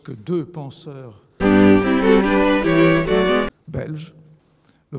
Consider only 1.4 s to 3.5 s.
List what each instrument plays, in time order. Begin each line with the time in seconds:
1.40 cello G2, viola B3, violin D4 G4
1.80 cello G3, viola C4, violin E4
2.01 violin F#4 A4
2.22 viola D4, violin G4 B4
2.45 violin B4
2.62 cello E3, viola E4, violin G4 C#5
3.05 cello F#3, viola A3, violin F#4 D5
3.26 cello G#3, viola B3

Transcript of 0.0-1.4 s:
que deux penseurs